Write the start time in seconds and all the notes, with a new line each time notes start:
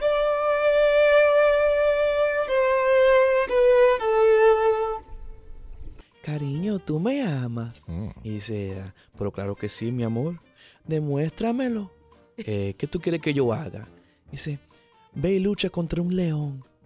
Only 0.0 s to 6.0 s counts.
0.00 D5
2.48 C5
3.49 B4
3.99 A4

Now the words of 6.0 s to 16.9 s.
cariño, ¿tú me amas? Y dice, pero claro que sí, mi amor. Demuéstramelo. Eh, ¿Qué tú quieres que yo haga? Dice, ve y lucha contra un león.